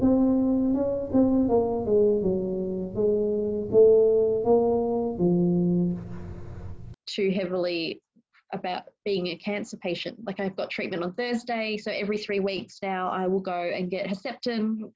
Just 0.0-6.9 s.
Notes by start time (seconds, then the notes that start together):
0.00 C4
0.73 C#4
1.12 C4
1.48 A#3
1.85 G#3
2.22 F#3
2.95 G#3
3.71 A3
4.44 A#3
5.18 F3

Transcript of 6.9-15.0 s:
too heavily about being a cancer patient. Like I've got treatment on Thursday, so every three weeks now I will go and get Herceptin,